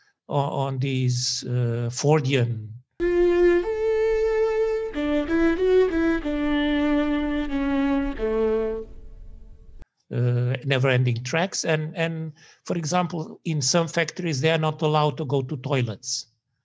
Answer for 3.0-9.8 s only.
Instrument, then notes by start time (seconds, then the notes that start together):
viola
3.00 F4
3.63 A4
4.94 D4
5.28 E4
5.57 F#4
5.89 E4
6.23 D4
7.49 C#4
8.18 A3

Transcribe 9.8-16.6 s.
uh, never-ending tracks. And and for example, in some factories, they are not allowed to go to toilets.